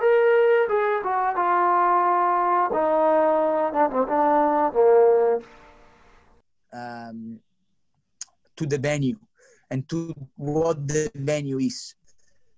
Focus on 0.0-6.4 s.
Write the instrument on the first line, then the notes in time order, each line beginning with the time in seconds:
trombone
0.00 A#4
0.68 G#4
1.03 F#4
1.35 F4
2.73 D#4
3.73 D4
3.90 C4
4.08 D4
4.72 A#3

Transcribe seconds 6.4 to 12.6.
um, to the venue and to what the venue is.